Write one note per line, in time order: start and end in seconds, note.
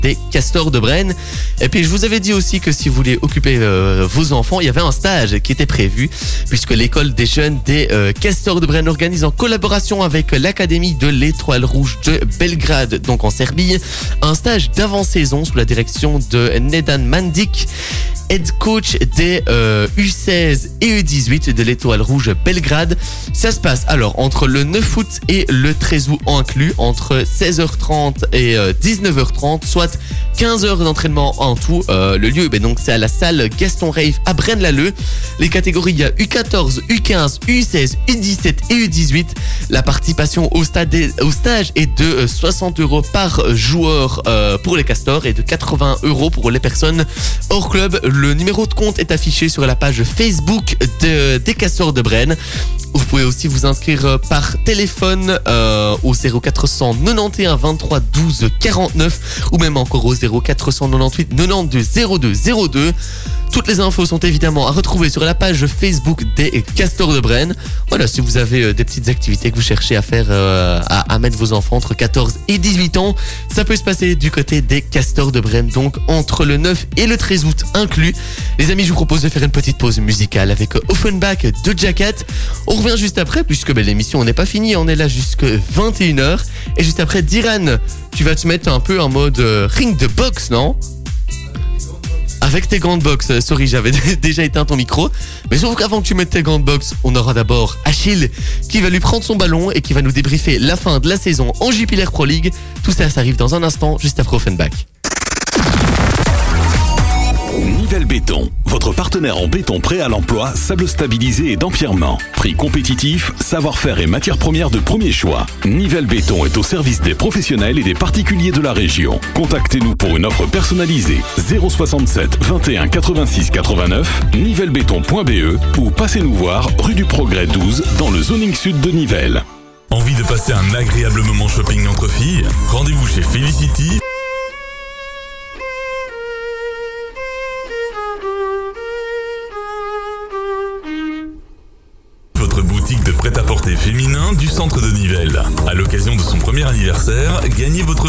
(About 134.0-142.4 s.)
134.00 134.51 C5
134.51 135.56 C#5
135.59 136.09 C5
136.09 137.14 A#4
137.15 137.68 C5
137.69 137.92 A#4
137.92 138.18 G#4
138.21 138.74 G4
138.74 139.50 A#4
139.50 140.29 G#4
140.30 140.83 G4
140.83 141.35 D#4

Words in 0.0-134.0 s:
des Castors de Brenne. Et puis je vous avais dit aussi que si vous voulez occuper euh, vos enfants, il y avait un stage qui était prévu puisque l'école des jeunes des euh, Castors de Brenne organise en collaboration avec l'académie de l'Étoile Rouge de Belgrade, donc en Serbie, un stage d'avant-saison sous la direction de Nedan Mandik head coach des euh, U16 et U18 de l'Étoile Rouge Belgrade. Ça se passe alors entre le 9 août et le 13 août inclus, entre 16h30 et euh, 19h30, soit 15 heures d'entraînement en tout. Euh, le lieu, ben donc c'est à la salle Gaston Rave à Braine-l'Alleud. Les catégories, il y a U14, U15, U16, U17 et U18. La participation au, stade au stage est de euh, 60 euros par joueur euh, pour les castors et de 80 euros pour les personnes hors club. Le numéro de compte est affiché sur la page Facebook de- des castors de Brenne. Vous pouvez aussi vous inscrire euh, par téléphone euh, au 0491 23 12 49 ou même encore au 0498 92 02 02. Toutes les infos sont évidemment à retrouver sur la page Facebook des Castors de Brenne. Voilà, si vous avez euh, des petites activités que vous cherchez à faire, euh, à, mettre vos enfants entre 14 et 18 ans, ça peut se passer du côté des Castors de Brenne, donc entre le 9 et le 13 août inclus. Les amis, je vous propose de faire une petite pause musicale avec euh, Offenbach de Jacket. On revient juste après, puisque ben, l'émission n'est pas finie, on est là jusque 21h. Et juste après, Diran, tu vas te mettre un peu en mode euh, ring de boxe, non? Avec tes gants de boxe, Euh, sorry, j'avais déjà éteint ton micro. Mais sauf qu'avant que tu mettes tes gants de boxe, on aura d'abord Achille qui va lui prendre son ballon et qui va nous débriefer la fin de la saison en Jupiler Pro League. Tout ça, ça arrive dans un instant, juste après Offenbach. Nivelle Béton, votre partenaire en béton prêt à l'emploi, sable stabilisé et d'empierrement. Prix compétitif, savoir-faire et matières premières de premier choix. Nivelle Béton est au service des professionnels et des particuliers de la région. Contactez-nous pour une offre personnalisée 067 21 86 89 nivellebéton.be ou passez nous voir rue du Progrès 12 dans le zoning sud de Nivelles. Envie de passer un agréable moment shopping entre filles? Rendez-vous chez Felicity,